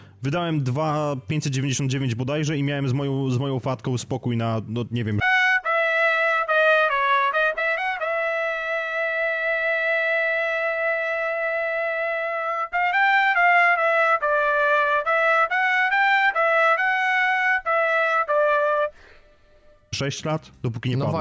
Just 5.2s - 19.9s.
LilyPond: \new Staff \with { instrumentName = "trumpet" } { \time 4/4 \tempo 4 = 140 fis''4 e''2 dis''4 | cis''4 dis''8 e''8 fis''8 e''4.~ | e''1~ | e''1~ |
e''4. f''8 g''4 f''4 | e''4 d''2 e''4 | fis''4 g''4 e''4 fis''4~ | fis''4 e''4. d''4. | }